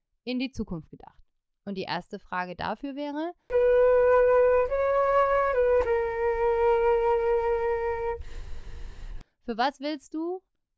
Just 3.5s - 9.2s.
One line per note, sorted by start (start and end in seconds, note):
3.50 4.68 B4
4.68 5.53 C#5
5.53 5.83 B4
5.85 8.20 A#4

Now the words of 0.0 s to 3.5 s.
in die Zukunft gedacht. Und die erste Frage dafür wäre,